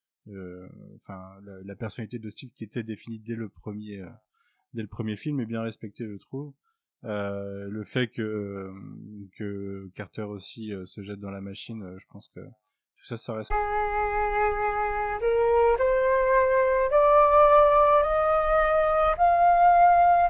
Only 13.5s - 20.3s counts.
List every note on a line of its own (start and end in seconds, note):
13.50 15.19 G#4
15.20 15.77 A#4
15.78 16.90 C5
16.90 18.02 D5
18.02 19.15 D#5
19.17 20.29 F5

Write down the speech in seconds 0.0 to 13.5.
euh, enfin, la, personnalité de Steve qui était définie dès le premier, euh, dès le premier film est bien respectée, je trouve. Euh, le fait que que Carter aussi se jette dans la machine, je pense que tout ça, ça reste